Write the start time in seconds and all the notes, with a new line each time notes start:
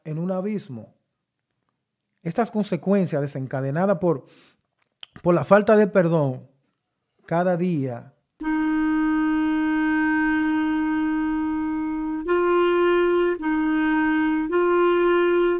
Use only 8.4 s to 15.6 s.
8.40 D#4
12.25 F4
13.38 D#4
14.49 F4